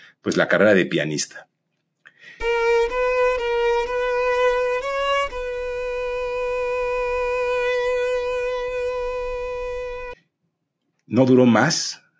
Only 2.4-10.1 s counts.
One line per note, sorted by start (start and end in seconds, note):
2.40 2.88 A#4
2.90 3.38 B4
3.38 3.86 A#4
3.86 4.81 B4
4.81 5.29 C#5
5.30 10.14 B4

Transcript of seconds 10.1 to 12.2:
No duró más